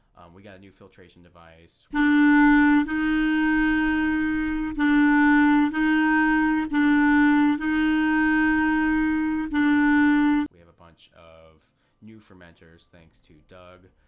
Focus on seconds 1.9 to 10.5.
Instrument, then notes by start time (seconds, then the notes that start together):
clarinet
1.93 D4
2.85 D#4
4.76 D4
5.71 D#4
6.71 D4
7.58 D#4
9.51 D4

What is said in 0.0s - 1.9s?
Um, we got a new filtration device.